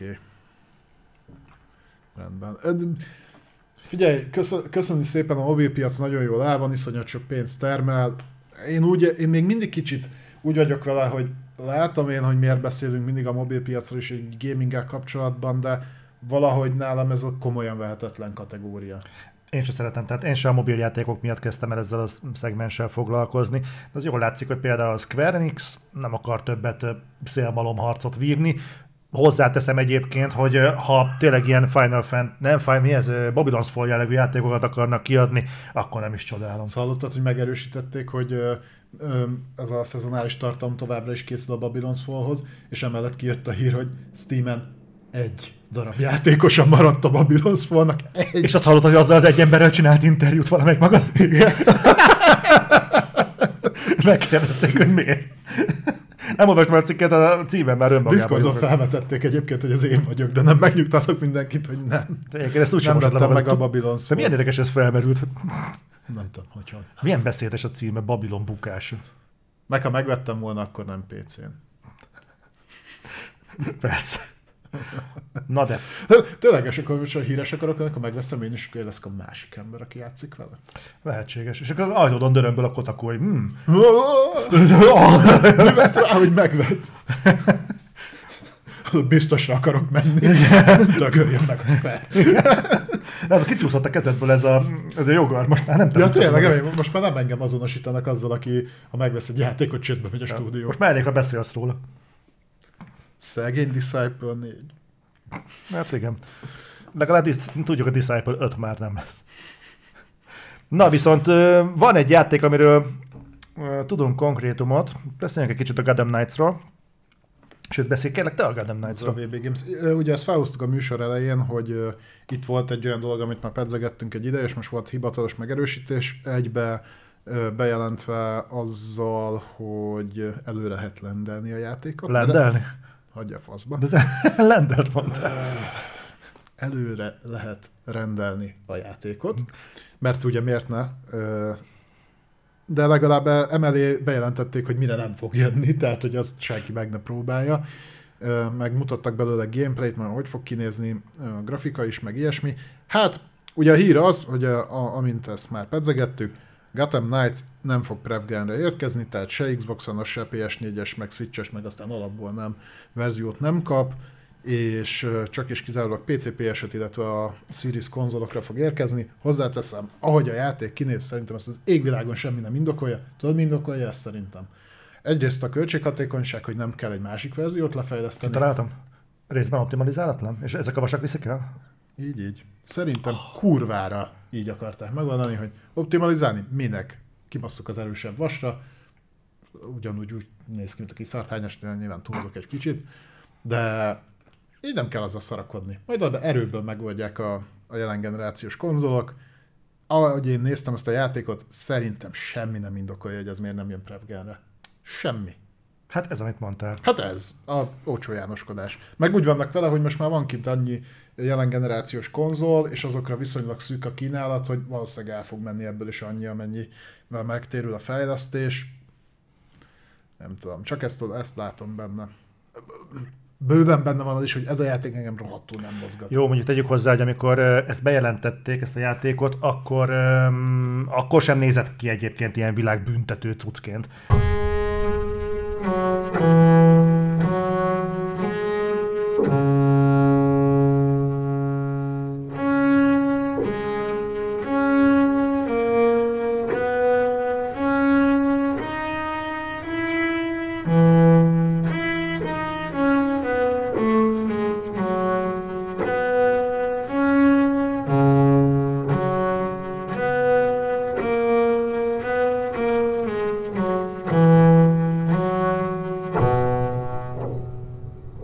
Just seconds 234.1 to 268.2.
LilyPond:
\new Staff \with { instrumentName = "double bass" } { \time 4/4 \tempo 4 = 58 gis4. fis8 e4 fis4 | gis4 cis2. | cis'4 gis4 cis'4 ais4 | b4 cis'4 dis'4 e'4 |
e4 e'8 dis'8 cis'8 b8 a8 gis8 | fis4 b4 cis'4 cis4 | fis4 b4 ais4 b8 ais8 | gis8 fis8 e4 fis4 b,4 | }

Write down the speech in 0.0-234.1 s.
Okay. Rendben. Figyelj, köszön, szépen, a mobilpiac nagyon jól el van, iszonyat sok pénzt termel. Én, úgy, én még mindig kicsit úgy vagyok vele, hogy látom én, hogy miért beszélünk mindig a mobilpiacról és egy gaminggel kapcsolatban, de valahogy nálam ez a komolyan vehetetlen kategória. Én sem szeretem, tehát én sem a mobiljátékok miatt kezdtem el ezzel a szegmenssel foglalkozni. De az jól látszik, hogy például a Square Enix nem akar többet ö, szélmalomharcot vívni. Hozzáteszem egyébként, hogy ha tényleg ilyen Final Fan, nem Final, mi ez, Babylon's Fall jellegű játékokat akarnak kiadni, akkor nem is csodálom. Azt hallottad, hogy megerősítették, hogy ez a szezonális tartalom továbbra is készül a Babylon's Fallhoz, és emellett kijött a hír, hogy Steamen egy darab játékosan maradt a Babylon's Fallnak. Egy. És azt hallottad, hogy azzal az egy emberrel csinált interjút valamelyik magazin? Megkérdezték, hogy miért. Nem olvastam a cikket, a címem már önmagában. Discordon felvetették egyébként, hogy az én vagyok, de nem megnyugtatok mindenkit, hogy nem. Egyébként ezt úgy sem Nem olvastam vettem meg a Babylon's De milyen érdekes ez felmerült. Nem tudom, hogy van. Milyen beszédes a címe, Babylon bukása. Meg ha megvettem volna, akkor nem PC-n. Persze. Na de. Tényleg, és akkor most a híres akarok, akkor megveszem én is, akkor lesz a másik ember, aki játszik vele. Lehetséges. És akkor ajtódon dörömből a kotakó, hogy hmm. Mivel rá, hogy megvett. Biztosra akarok menni. Dögöljön meg a Square. A kicsúszott a kezedből ez a, ez a jogar, most már nem Ja, tudom. tényleg, én- most már nem engem azonosítanak azzal, aki ha megvesz egy játékot, csődbe megy a stúdió. Most már elég, ha beszélsz róla. Szegény Disciple 4. Hát igen. Legalább tudjuk, a Disciple 5 már nem lesz. Na viszont van egy játék, amiről tudunk konkrétumot. Beszéljünk egy kicsit a Gotham Knights-ról. Sőt, beszélj kérlek te a Gotham Ez a Knights-ról. VB Games. Ugye ezt felhoztuk a műsor elején, hogy itt volt egy olyan dolog, amit már pedzegettünk egy ide, és most volt hivatalos megerősítés, egybe bejelentve azzal, hogy elő lehet lendelni a játékot. Lendelni? Hagyja faszba. De ez lendelt mondta. Előre lehet rendelni a játékot, mert ugye miért ne? De legalább emelé bejelentették, hogy mire nem fog jönni, tehát hogy azt senki meg ne próbálja. Ö, Megmutattak belőle gameplayt, már hogy fog kinézni a grafika is, meg ilyesmi. Hát, ugye a hír az, hogy a, a, amint ezt már pedzegettük, Gotham Knights nem fog prevgenre érkezni, tehát se Xbox-on, se PS4-es, meg Switch-es, meg aztán alapból nem verziót nem kap, és csak és kizárólag PC, PS5, illetve a Series konzolokra fog érkezni. Hozzáteszem, ahogy a játék kinéz, szerintem ezt az égvilágon semmi nem indokolja. Tudod, mi indokolja ezt szerintem? Egyrészt a költséghatékonyság, hogy nem kell egy másik verziót lefejleszteni. Találtam. Részben optimalizálatlan? És ezek a vasak viszik el? Így, így. Szerintem kurvára így akarták megoldani, hogy optimalizálni, minek? Kibasszuk az erősebb vasra, ugyanúgy úgy néz ki, mint a kiszarthányos, de nyilván túlzok egy kicsit, de így nem kell azzal szarakodni. Majd oda erőből megoldják a, a jelen generációs konzolok. Ahogy én néztem ezt a játékot, szerintem semmi nem indokolja, hogy ez miért nem jön Prevgenre. Semmi. Hát ez, amit mondtál. Hát ez, a ócsó Jánoskodás. Meg úgy vannak vele, hogy most már van kint annyi jelen generációs konzol, és azokra viszonylag szűk a kínálat, hogy valószínűleg el fog menni ebből is annyi, amennyivel megtérül a fejlesztés. Nem tudom, csak ezt, ezt látom benne. Bőven benne van az is, hogy ez a játék engem rohadtul nem mozgat. Jó, mondjuk tegyük hozzá, hogy amikor ezt bejelentették, ezt a játékot, akkor, öm, akkor sem nézett ki egyébként ilyen világbüntető cuccként.